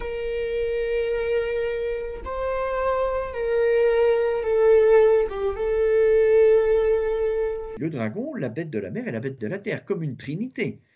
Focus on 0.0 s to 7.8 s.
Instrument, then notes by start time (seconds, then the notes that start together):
viola
0.00 A#4
2.24 C5
3.33 A#4
4.43 A4
5.29 G4
5.56 A4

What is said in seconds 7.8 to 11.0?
le dragon, la bête de la mer et la bête de la terre, comme une trinité.